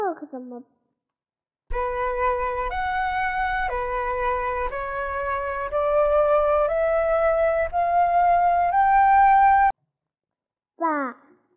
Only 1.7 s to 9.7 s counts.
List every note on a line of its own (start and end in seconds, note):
1.72 2.70 B4
2.70 3.69 F#5
3.69 4.69 B4
4.70 5.70 C#5
5.70 6.68 D5
6.68 7.68 E5
7.71 8.70 F5
8.70 9.70 G5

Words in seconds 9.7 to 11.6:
爸